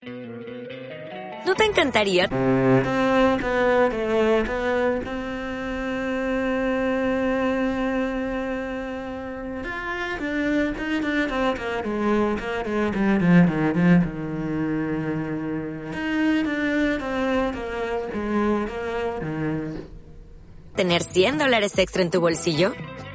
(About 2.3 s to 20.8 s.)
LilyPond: \new Staff \with { instrumentName = "cello" } { \time 4/4 \tempo 4 = 110 c4 c'4 b4 a4 | b4 c'2.~ | c'1~ | c'4. f'4 d'4 dis'8 |
d'8 c'8 ais8 gis4 ais8 gis8 g8 | f8 dis8 f8 dis2~ dis8~ | dis4 dis'4 d'4 c'4 | ais4 gis4 ais4 dis4 | }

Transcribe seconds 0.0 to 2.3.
¿No te encantaría